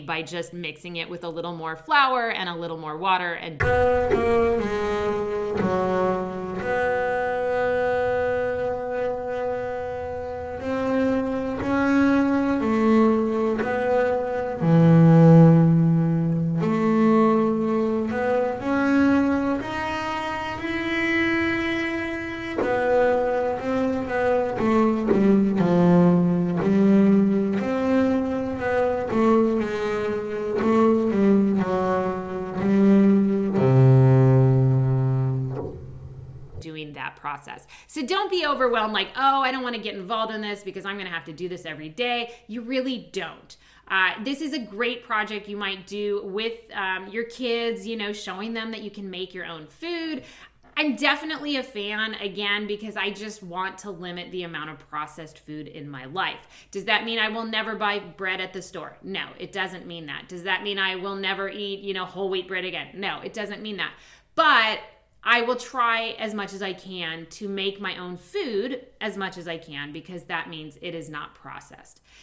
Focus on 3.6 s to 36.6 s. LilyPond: \new Staff \with { instrumentName = "double bass" } { \time 4/4 \tempo 4 = 60 b8 ais8 gis4 fis4 b4~ | b2. c'4 | cis'4 a4 b4 e4~ | e4 a4. b8 cis'4 |
dis'4 e'2 b4 | c'8 b8 a8 g8 f4 g4 | c'4 b8 a8 gis4 a8 g8 | fis4 g4 c2 | }